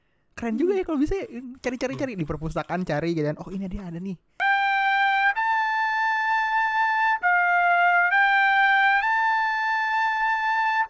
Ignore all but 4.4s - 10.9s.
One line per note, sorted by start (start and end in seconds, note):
4.40 5.32 G5
5.35 7.20 A5
7.22 8.10 F5
8.10 9.02 G5
9.02 10.86 A5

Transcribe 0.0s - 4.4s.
Keren juga ya kalau bisa ya. cari-cari cari di perpustakaan cari gitu kan. Oh ini dia ada nih.